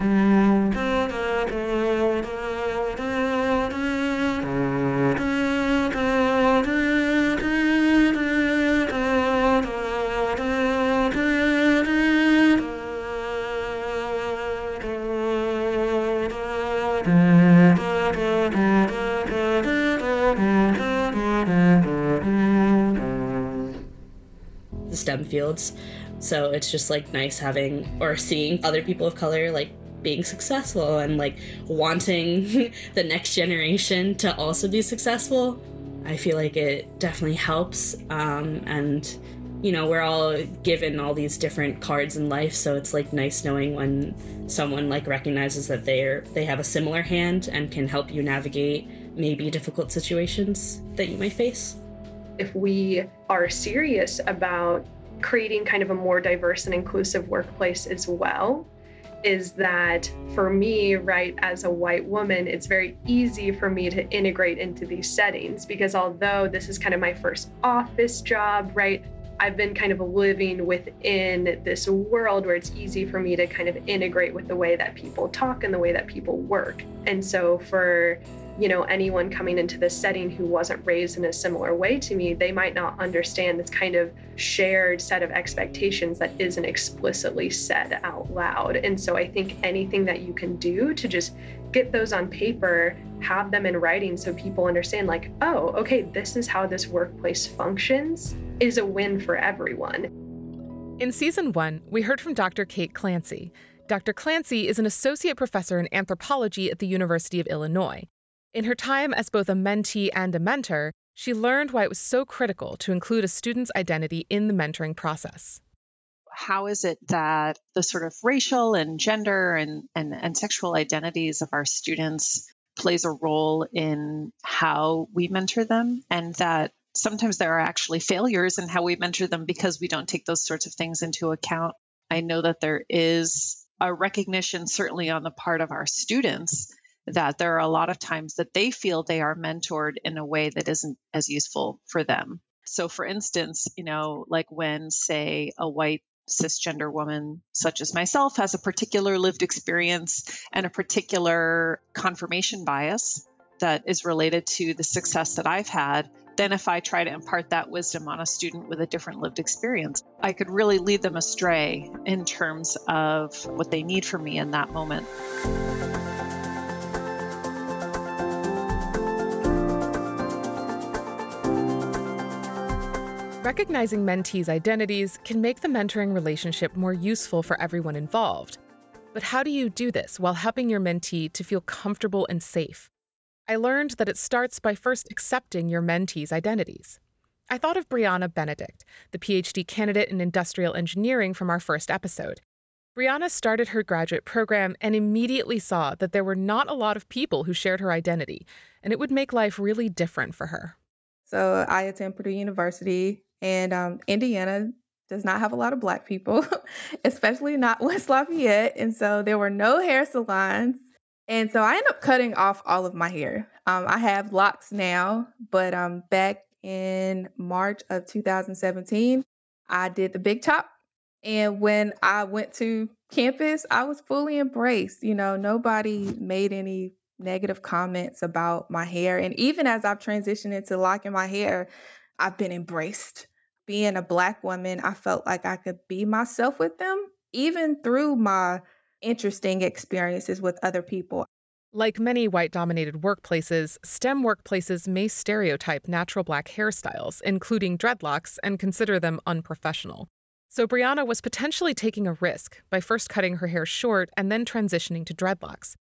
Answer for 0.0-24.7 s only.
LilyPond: \new Staff \with { instrumentName = "cello" } { \time 4/4 \tempo 4 = 81 g4 c'8 ais8 a4 ais4 | c'4 cis'4 cis4 cis'4 | c'4 d'4 dis'4 d'4 | c'4 ais4 c'4 d'4 |
dis'4 ais2. | a2 ais4 f4 | ais8 a8 g8 ais8 a8 d'8 b8 g8 | c'8 gis8 f8 d8 g4 c4 | }